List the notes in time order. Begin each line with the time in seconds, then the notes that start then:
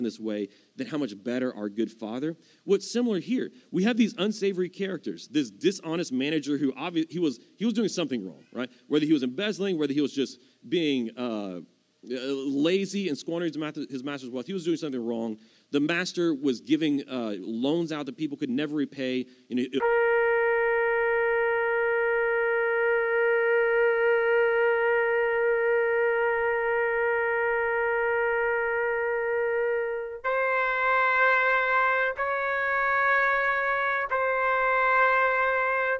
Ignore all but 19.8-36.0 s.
19.80 A#4
30.24 C5
32.17 C#5
34.10 C5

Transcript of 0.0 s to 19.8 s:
in this way, then how much better our good father? What's similar here? We have these unsavory characters. This dishonest manager who obviously he was he was doing something wrong, right? Whether he was embezzling, whether he was just being uh, lazy and squandering his master's wealth, he was doing something wrong. The master was giving uh, loans out that people could never repay, and it, it